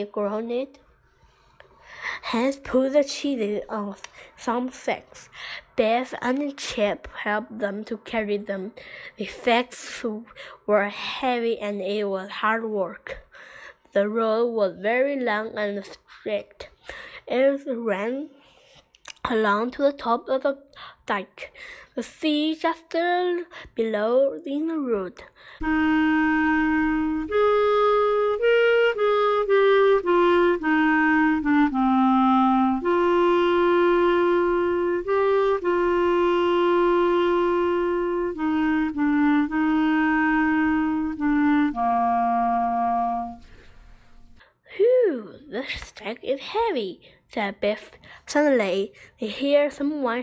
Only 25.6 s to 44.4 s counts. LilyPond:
\new Staff \with { instrumentName = "clarinet" } { \time 4/4 \tempo 4 = 108 dis'2. gis'4~ | gis'4 ais'4 gis'4 g'4 | f'4 dis'4. d'8 c'4~ | c'4 f'2.~ |
f'4 g'4 f'2~ | f'2. dis'4 | d'4 dis'2. | d'4 ais2. | }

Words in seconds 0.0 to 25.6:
groaned. Hans put the cheeses on some sacks. Beth and Chip helped them to carry them. The sacks were heavy and it was hard work. The road was very long and straight. It ran along to the top of the dike. The sea just below in the road.